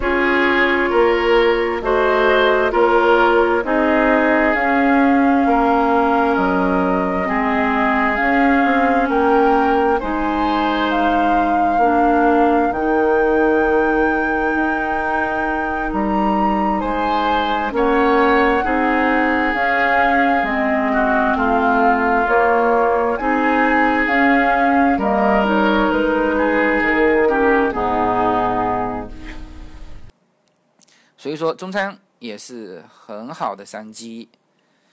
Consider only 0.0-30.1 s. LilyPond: <<
  \new Staff \with { instrumentName = "flute" } { \time 4/4 \tempo 4 = 66 cis''2 dis''4 cis''4 | dis''4 f''2 dis''4~ | dis''4 f''4 g''4 gis''4 | f''2 g''2~ |
g''4. ais''4 gis''4 fis''8~ | fis''4. f''4 dis''4 f''8~ | f''8 cis''4 gis''4 f''4 dis''8 | cis''8 b'4 ais'4 gis'4. | }
  \new Staff \with { instrumentName = "oboe" } { \time 4/4 gis'4 ais'4 c''4 ais'4 | gis'2 ais'2 | gis'2 ais'4 c''4~ | c''4 ais'2.~ |
ais'2~ ais'8 c''4 cis''8~ | cis''8 gis'2~ gis'8 fis'8 f'8~ | f'4. gis'2 ais'8~ | ais'4 gis'4 g'8 dis'4. | }
  \new Staff \with { instrumentName = "clarinet" } { \time 4/4 f'2 fis'4 f'4 | dis'4 cis'2. | c'4 cis'2 dis'4~ | dis'4 d'4 dis'2~ |
dis'2.~ dis'8 cis'8~ | cis'8 dis'4 cis'4 c'4.~ | c'8 ais4 dis'4 cis'4 ais8 | dis'2 cis'8 b4. | }
  \new Staff \with { instrumentName = "bassoon" } { \time 4/4 cis'4 ais4 a4 ais4 | c'4 cis'4 ais4 fis4 | gis4 cis'8 c'8 ais4 gis4~ | gis4 ais4 dis2 |
dis'4. g4 gis4 ais8~ | ais8 c'4 cis'4 gis4 a8~ | a8 ais4 c'4 cis'4 g8~ | g8 gis4 dis4 gis,4. | }
>>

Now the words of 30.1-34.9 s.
所以说，中餐也是很好的商机。